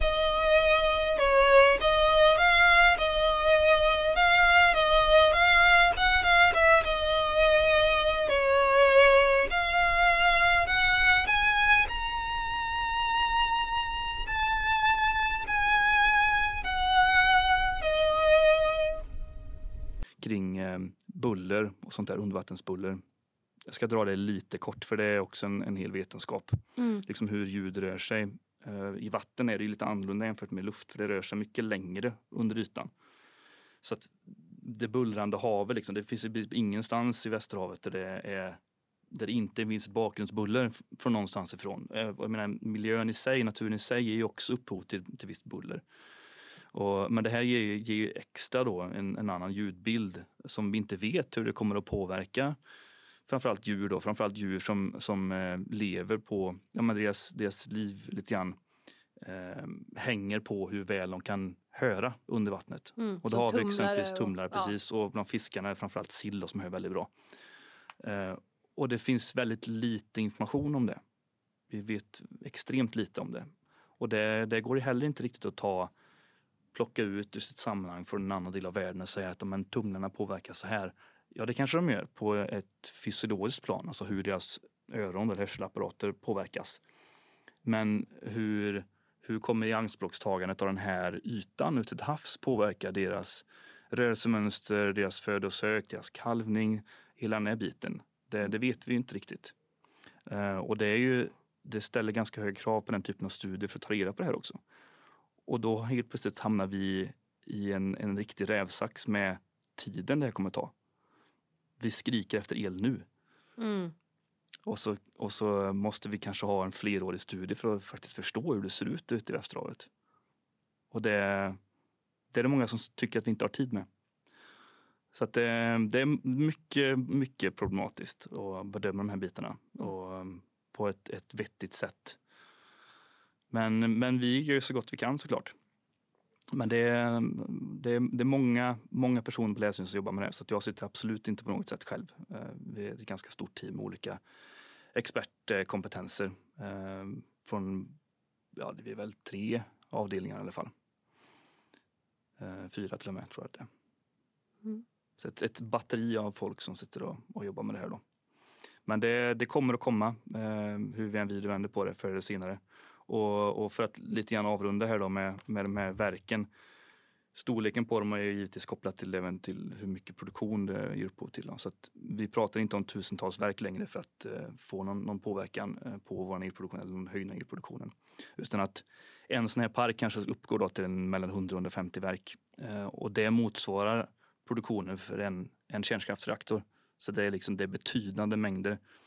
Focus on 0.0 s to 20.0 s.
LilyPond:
\new Staff \with { instrumentName = "violin" } { \time 4/4 \tempo 4 = 101 dis''2 cis''4 dis''4 | f''4 dis''2 f''4 | dis''4 f''4 fis''8 f''8 e''8 dis''8~ | dis''2 cis''2 |
f''2 fis''4 gis''4 | ais''1 | a''2 gis''2 | fis''2 dis''2 | }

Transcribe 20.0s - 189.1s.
kring eh, buller och sånt där undervattensbuller. Jag ska dra det lite kort för det är också en, en hel vetenskap. Mm. Liksom hur ljud rör sig. Eh, I vatten är det lite annorlunda jämfört med luft för det rör sig mycket längre under ytan. Så att det bullrande havet, liksom, det finns ingenstans i Västerhavet där det, är, där det inte finns bakgrundsbuller från någonstans ifrån. Eh, jag menar, miljön i sig, naturen i sig är ju också upphov till, till visst buller. Och, men det här ger, ger ju extra då en, en, annan ljudbild som vi inte vet hur det kommer att påverka framförallt djur då, framförallt djur som, som eh, lever på, ja men deras, deras liv lite grann eh, hänger på hur väl de kan höra under vattnet. Mm, och då har vi exempelvis tumlare, och, precis, ja. och bland fiskarna är framförallt sill som hör väldigt bra. Eh, och det finns väldigt lite information om det. Vi vet extremt lite om det. Och det, det går heller inte riktigt att ta plocka ut ur sitt sammanhang från en annan del av världen och säga att men, tumlarna påverkas så här. Ja, det kanske de gör på ett fysiologiskt plan, alltså hur deras öron eller hörselapparater påverkas. Men hur, hur kommer ianspråkstagandet av den här ytan ute till havs påverka deras rörelsemönster, deras födosök, deras kalvning, hela den här biten? Det, det vet vi inte riktigt. Uh, och det, är ju, det ställer ganska höga krav på den typen av studier för att ta reda på det här också. Och då helt plötsligt hamnar vi i en, en riktig rävsax med tiden det här kommer ta. Vi skriker efter el nu. Mm. Och, så, och så måste vi kanske ha en flerårig studie för att faktiskt förstå hur det ser ut ute i Västerhavet. Och det, det är det många som tycker att vi inte har tid med. Så att det, det är mycket, mycket problematiskt att bedöma de här bitarna och, um, på ett, ett vettigt sätt. Men, men vi gör så gott vi kan såklart. Men det är, det är, det är många, många personer på läsningen som jobbar med det så jag sitter absolut inte på något sätt själv. Eh, vi är ett ganska stort team med olika expertkompetenser. Eh, från, ja det är väl tre avdelningar i alla fall. Eh, fyra till och med tror jag det är. Mm. Så ett, ett, batteri av folk som sitter och, och jobbar med det här då. Men det, det kommer att komma, eh, hur vi än vrider vänder på det förr eller senare. Och, och, för att lite grann avrunda här då med, med de här verken. Storleken på dem är givetvis kopplat till, även till hur mycket produktion det ger upphov till. Så att vi pratar inte om tusentals verk längre för att eh, få någon, någon, påverkan eh, på vår elproduktion eller någon höjning av elproduktionen. Utan att en sån här park kanske uppgår då till en, mellan 100 och 150 verk. Eh, och det motsvarar produktionen för en, en kärnkraftsreaktor. Så det är, liksom, det är betydande mängder